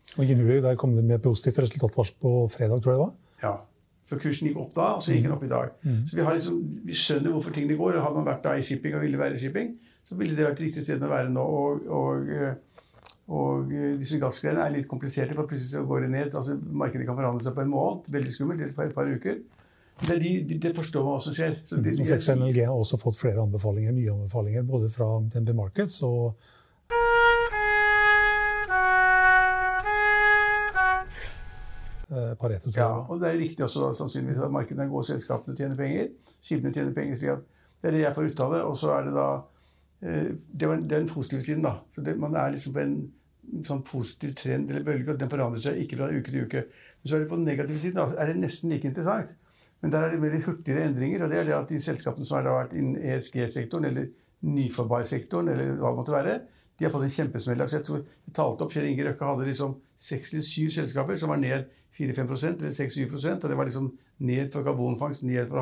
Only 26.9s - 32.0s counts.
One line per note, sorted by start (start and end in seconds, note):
26.90 27.49 A#4
27.51 28.67 G#4
28.67 29.83 F#4
29.83 30.71 G#4
30.74 31.03 F#4